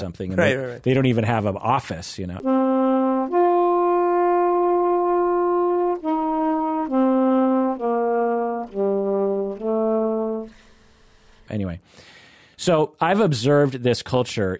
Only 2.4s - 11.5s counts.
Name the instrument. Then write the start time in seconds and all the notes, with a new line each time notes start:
saxophone
2.40 C4
3.28 F4
5.99 D#4
6.87 C4
7.76 A#3
8.68 G3
9.56 A3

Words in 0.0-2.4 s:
something, and Right, they, right, right. they don't even have an office, you know.